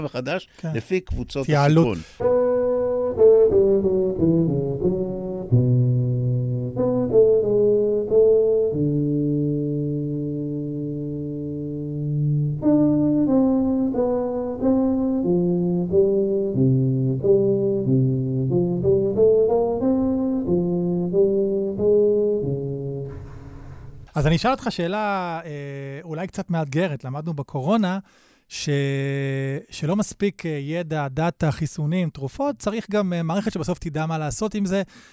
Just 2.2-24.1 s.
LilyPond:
\new Staff \with { instrumentName = "tuba" } { \time 4/4 \tempo 4 = 92 b4. a8 g8 fis8 e8 cis8 | fis4 b,2 b8 a8 | gis4 a4 d2~ | d1 |
d'4 c'4 b4 c'4 | f4 g4 c4 g4 | c4 f8 g8 a8 ais8 c'4 | f4 g4 gis4 cis4 | }